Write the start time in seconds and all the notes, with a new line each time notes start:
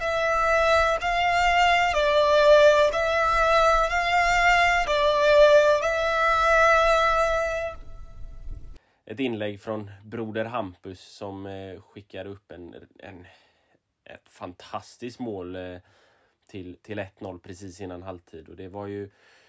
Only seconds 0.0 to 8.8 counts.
0.00 E5
1.01 F5
1.93 D5
2.92 E5
3.89 F5
4.87 D5
5.81 E5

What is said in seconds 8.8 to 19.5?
ett inlägg från broder Hampus som eh, skickade upp en, en, ett fantastiskt mål eh, till, till 1-0 precis innan halvtid. Och det var ju,